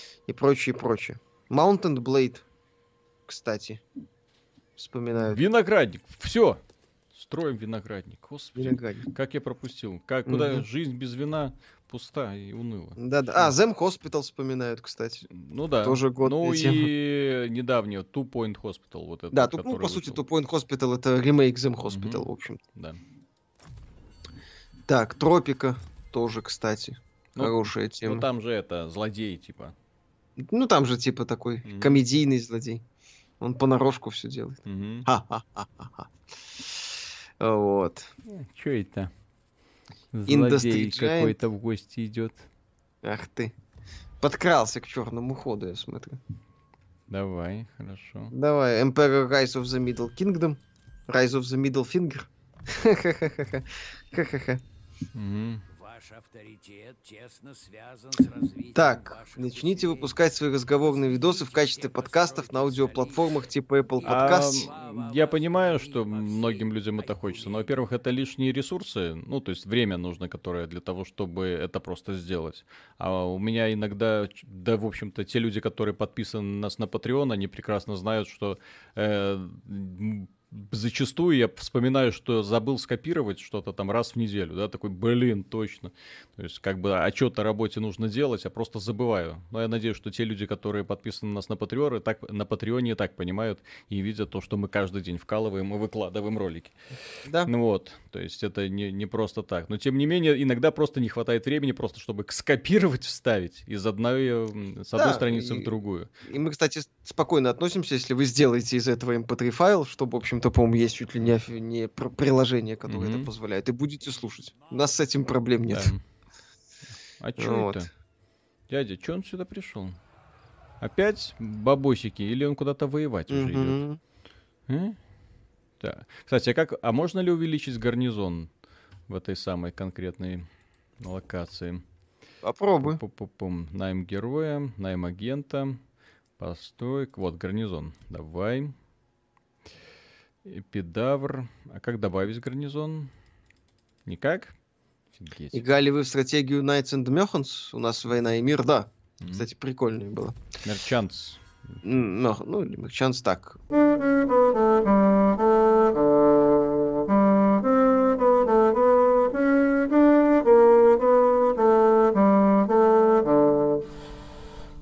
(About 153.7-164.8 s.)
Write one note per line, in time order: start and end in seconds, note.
153.70 153.98 D4
153.98 154.26 C#4
154.28 154.53 B3
154.53 154.81 A3
154.84 155.36 G3
155.36 155.92 A3
155.93 157.05 D3
157.07 157.62 G3
157.62 158.17 C4
158.17 158.45 B3
158.45 158.73 A3
158.73 159.29 B3
159.33 159.89 C#4
159.89 160.44 D4
160.44 160.98 A#3
160.98 161.54 B3
161.56 162.12 A3
162.13 162.67 G3
162.67 163.23 A3
163.24 163.80 D3